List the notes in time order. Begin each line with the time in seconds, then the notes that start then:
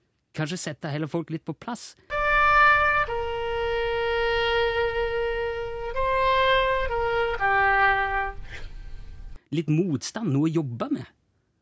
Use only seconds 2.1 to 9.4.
2.10 D5
3.07 A#4
5.94 C5
6.89 A#4
7.39 G4